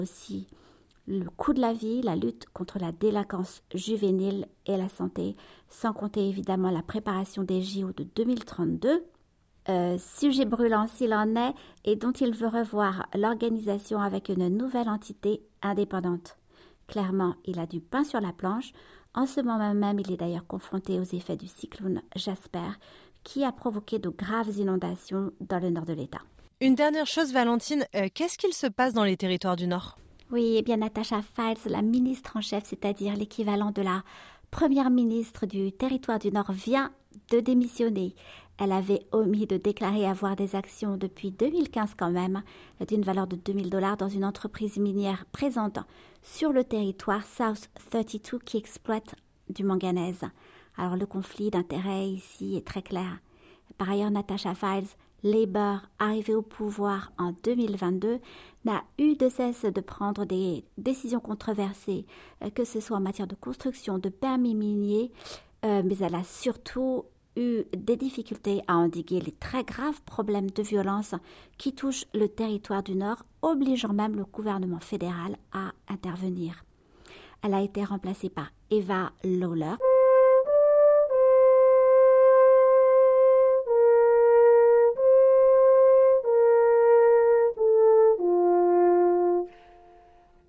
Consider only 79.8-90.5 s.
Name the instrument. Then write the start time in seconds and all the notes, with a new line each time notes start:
horn
79.80 C5
80.45 D5
81.09 C5
83.66 A#4
84.96 C5
86.24 A#4
87.57 A4
88.18 F4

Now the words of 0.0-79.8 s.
aussi le coût de la vie, la lutte contre la délinquance juvénile et la santé, sans compter évidemment la préparation des JO de 2032 euh, sujet brûlant s'il en est et dont il veut revoir l'organisation avec une nouvelle entité indépendante. Clairement, il a du pain sur la planche. En ce moment même, il est d'ailleurs confronté aux effets du cyclone Jasper, qui a provoqué de graves inondations dans le nord de l'État. Une dernière chose, Valentine, euh, qu'est-ce qu'il se passe dans les territoires du Nord? Oui, eh bien Natacha Files, la ministre en chef, c'est-à-dire l'équivalent de la première ministre du territoire du Nord, vient de démissionner. Elle avait omis de déclarer avoir des actions depuis 2015 quand même, d'une valeur de 2000 dollars dans une entreprise minière présente sur le territoire South 32 qui exploite du manganèse. Alors le conflit d'intérêts ici est très clair. Par ailleurs, Natasha Files, Labour, arrivée au pouvoir en 2022, n'a eu de cesse de prendre des décisions controversées, euh, que ce soit en matière de construction, de permis miniers, euh, mais elle a surtout eu des difficultés à endiguer les très graves problèmes de violence qui touchent le territoire du Nord, obligeant même le gouvernement fédéral à intervenir. Elle a été remplacée par Eva Lawler,